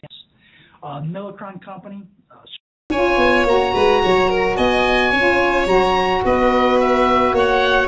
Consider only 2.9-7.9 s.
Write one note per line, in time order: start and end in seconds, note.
2.90 3.17 C#4
2.90 3.46 F4
2.90 3.73 C#5
2.90 3.46 G#5
3.17 3.44 B3
3.44 3.72 A#3
3.44 5.13 F#4
3.44 4.56 A#5
3.74 4.02 G#3
3.74 4.01 B4
4.03 4.57 F#3
4.03 4.29 C#5
4.29 4.56 A#4
4.56 5.13 B3
4.56 5.10 D#5
4.56 5.67 G#5
5.10 5.66 C#4
5.10 5.67 F4
5.10 6.21 C#5
5.66 6.21 F#3
5.66 7.88 F#4
5.66 6.23 A#5
6.24 7.32 B3
6.24 7.34 B4
6.24 6.79 D#5
6.79 7.35 E5
7.32 7.87 A#3
7.32 7.88 C#5
7.38 7.88 F#5